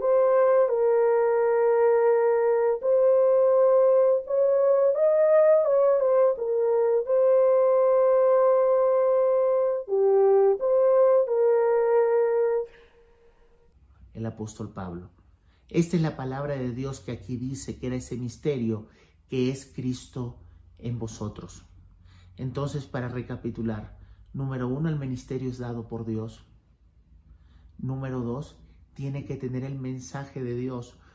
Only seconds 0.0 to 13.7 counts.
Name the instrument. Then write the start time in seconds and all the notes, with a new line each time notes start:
horn
0.00 C5
0.68 A#4
2.81 C5
4.26 C#5
4.94 D#5
5.65 C#5
6.00 C5
6.37 A#4
7.06 C5
9.87 G4
10.59 C5
11.27 A#4